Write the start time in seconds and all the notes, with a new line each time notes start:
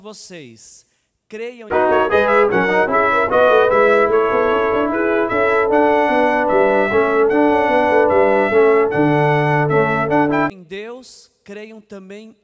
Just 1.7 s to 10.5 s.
1.70 B3 D#4 F#4 B4
1.90 A#3 C#5
2.09 G#3 G#4 B4 D#5
2.27 E5
2.50 F#3 C#4 A#4 F#5
2.68 D#4
2.87 C#4 E4 G#4 E5
3.12 A#4
3.29 B3 F#4 B4 D#5
3.48 A3
3.69 G#3 E4 E5
4.08 A3 A4 C#5
4.31 B3
4.51 C#4
4.73 D4
4.89 E4 G#4 B4
5.28 C#4 A4 E5
5.70 D4 F#5
6.08 B3 B4
6.47 G3 E5
6.91 A3 C#4 A4
7.28 D4 F#5
7.49 C#4
7.68 B3 B4
7.90 A3
8.08 G3 E5
8.49 A3 C#4 A4
8.90 D3 D4 F#5
9.68 A3 C#4 E5
10.08 D4 F#5
10.29 E4 G5